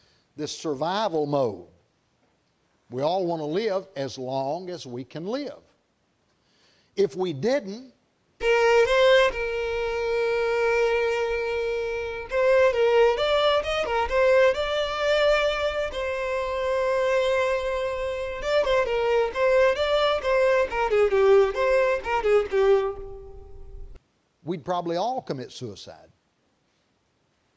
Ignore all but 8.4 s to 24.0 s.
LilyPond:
\new Staff \with { instrumentName = "violin" } { \time 4/4 \tempo 4 = 132 ais'4 c''4 ais'2~ | ais'1~ | ais'8 c''4 ais'4 d''4 dis''8 | ais'8 c''4 d''2~ d''8~ |
d''8 c''2.~ c''8~ | c''2 d''8 c''8 ais'4 | c''4 d''4 c''4 ais'8 gis'8 | g'4 c''4 ais'8 gis'8 g'4 | }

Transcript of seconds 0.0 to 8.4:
this survival mode. We all want to live as long as we can live. If we didn't,